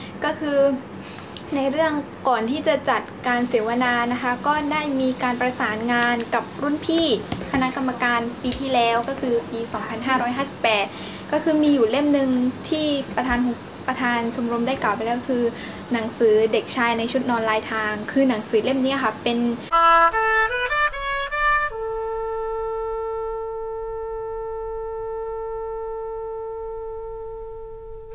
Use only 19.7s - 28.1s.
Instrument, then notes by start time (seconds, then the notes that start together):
oboe
19.71 E4
20.12 A4
20.49 B4
20.69 D5
20.92 C#5
21.30 D5
21.71 A4